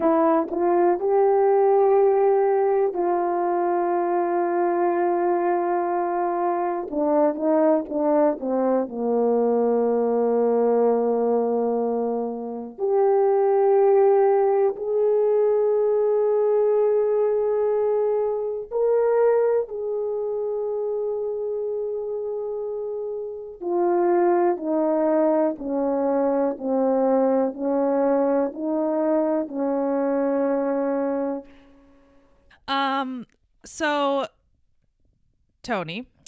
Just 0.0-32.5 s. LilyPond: \new Staff \with { instrumentName = "horn" } { \time 4/4 \tempo 4 = 61 e'8 f'8 g'2 f'4~ | f'2. d'8 dis'8 | d'8 c'8 ais2.~ | ais4 g'2 gis'4~ |
gis'2. ais'4 | gis'1 | f'4 dis'4 cis'4 c'4 | cis'4 dis'4 cis'2 | }